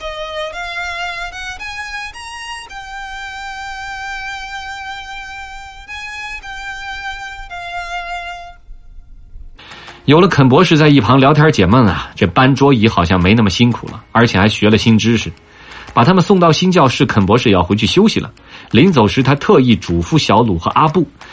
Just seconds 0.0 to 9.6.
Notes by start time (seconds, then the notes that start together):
0.00 D#5
0.52 F5
1.31 F#5
1.59 G#5
2.13 A#5
2.69 G5
5.87 G#5
6.42 G5
7.49 F5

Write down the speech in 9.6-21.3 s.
有了肯博士在一旁聊天解闷啊，这搬桌椅好像没那么辛苦了，而且还学了新知识。把他们送到新教室，肯博士也要回去休息了。临走时，他特意嘱咐小鲁和阿布：